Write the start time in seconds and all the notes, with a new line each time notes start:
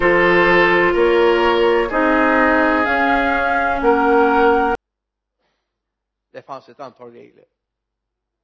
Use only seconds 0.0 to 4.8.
0.00 F3 F4 A4 C5
0.93 A#3 A#4 C#5
1.88 C4 D#4 G#4 D#5
2.83 C#4 F5
3.81 A#3 A#4 F#5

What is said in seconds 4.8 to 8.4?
Det fanns ett antal regler.